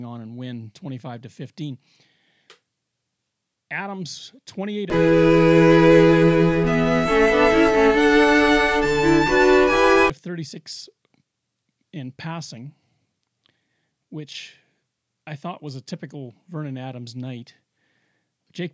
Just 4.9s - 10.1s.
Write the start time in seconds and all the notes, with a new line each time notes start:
4.90 E3 E4 G#4 B4
6.63 B3 E5
7.05 A3 C#4 A4
7.29 B3 D4
7.51 C#4 E4
7.73 A3 C#4
7.94 D4 F#5
8.81 D3 A5
9.02 E4
9.26 D4 F#4 B4
9.66 E4 G4 G#5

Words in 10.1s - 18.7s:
of 36 in passing, which I thought was a typical Vernon Adams night. Jake